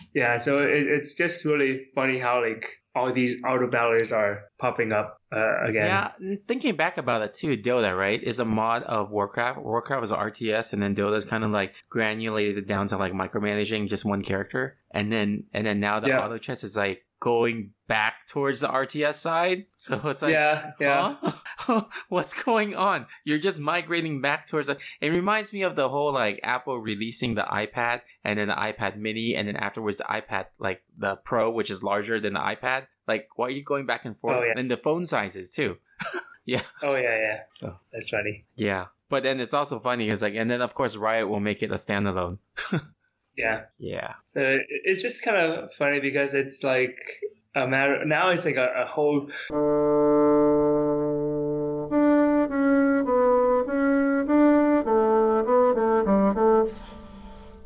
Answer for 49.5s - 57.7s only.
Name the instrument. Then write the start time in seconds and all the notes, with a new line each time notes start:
bassoon
49.50 D3
51.89 D4
52.48 C#4
53.04 B3
53.66 C#4
54.26 D4
54.84 A3
55.44 B3
55.74 A3
56.05 G3
56.34 A3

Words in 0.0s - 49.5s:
Yeah, so it, it's just really funny how like all these auto battlers are popping up uh, again. Yeah, thinking back about it too, Dota, right, is a mod of Warcraft. Warcraft was RTS, and then Dota's kind of like granulated it down to like micromanaging just one character, and then and then now the Yeah. auto chess is like going back towards the RTS side. So it's like, yeah, yeah. Huh? What's going on? You're just migrating back towards it. It reminds me of the whole like Apple releasing the iPad and then the iPad mini and then afterwards the iPad like the Pro, which is larger than the iPad. Like, why are you going back and forth? Oh, yeah. And the phone sizes too. Yeah. Oh yeah, yeah. So That's funny. yeah. But then it's also funny because like, and then of course Riot will make it a standalone. Yeah. Yeah. Uh, it's just kind of funny because it's like a matter now it's like a, a whole